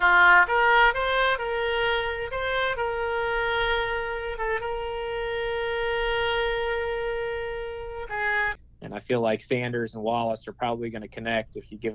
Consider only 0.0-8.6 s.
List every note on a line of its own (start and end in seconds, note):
0.00 0.46 F4
0.47 0.93 A#4
0.94 1.38 C5
1.38 2.31 A#4
2.31 2.76 C5
2.76 4.37 A#4
4.37 4.60 A4
4.60 8.06 A#4
8.09 8.55 G#4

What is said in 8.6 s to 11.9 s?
And I feel like Sanders and Wallace are probably going to connect if you give